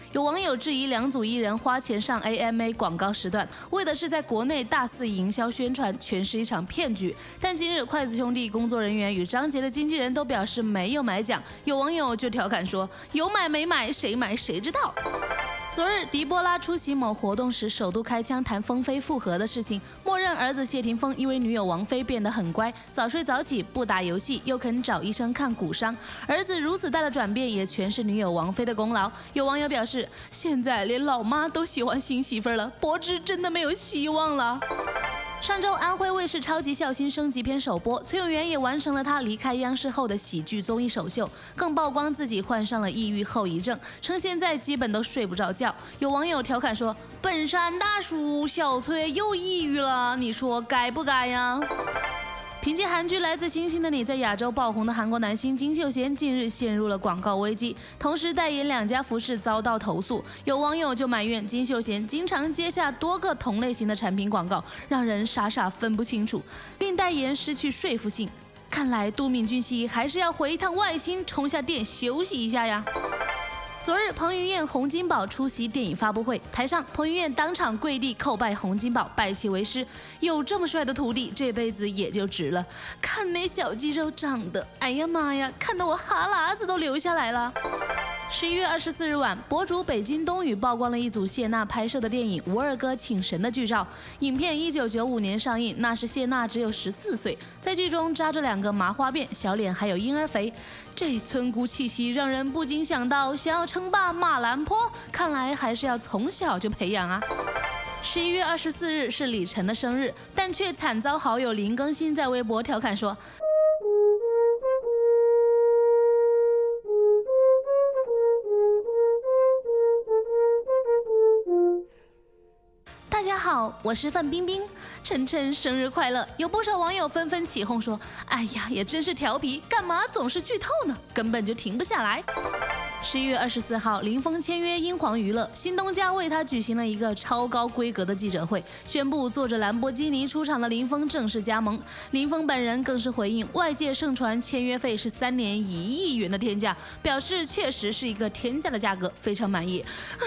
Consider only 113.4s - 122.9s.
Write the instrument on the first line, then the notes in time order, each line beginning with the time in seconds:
horn
113.40 D#5
113.81 G#4
114.19 A#4
114.61 C5
114.83 A#4
116.84 G#4
117.26 C5
117.63 C#5
117.93 C5
118.06 A#4
118.43 G#4
118.84 A#4
119.22 C5
119.65 A#4
120.07 A4
120.25 A#4
120.66 C5
120.85 A#4
121.05 A4
121.46 F4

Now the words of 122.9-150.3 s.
大家好，我是范冰冰，晨晨生日快乐！有不少网友纷纷起哄说：“哎呀，也真是调皮，干嘛总是剧透呢？根本就停不下来。”十一月二十四号，林峰签约英皇娱乐，新东家为他举行了一个超高规格的记者会，宣布坐着兰博基尼出场的林峰正式加盟。林峰本人更是回应外界盛传签约费是三年一亿元的天价，表示确实是一个天价的价格，非常满意。